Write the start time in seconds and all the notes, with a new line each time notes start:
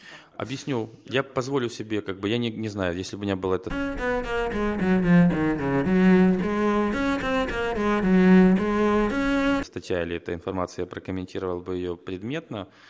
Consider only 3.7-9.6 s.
3.70 C#4
3.98 B3
4.24 A#3
4.52 G#3
4.80 F#3
5.03 F3
5.33 D#3
5.59 C#3
5.84 F#3
6.42 G#3
6.93 C#4
7.21 C4
7.49 A#3
7.76 G#3
8.02 F#3
8.58 G#3
9.10 C#4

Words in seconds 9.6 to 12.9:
статья или эта информация, я прокомментировал бы ее предметно.